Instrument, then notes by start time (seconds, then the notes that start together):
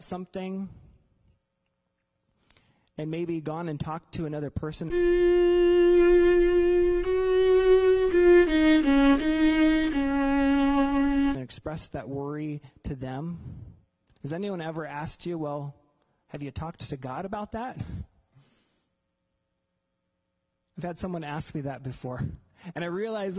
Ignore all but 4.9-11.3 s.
viola
4.90 F4
7.03 F#4
8.11 F4
8.46 D#4
8.83 C#4
9.19 D#4
9.92 C#4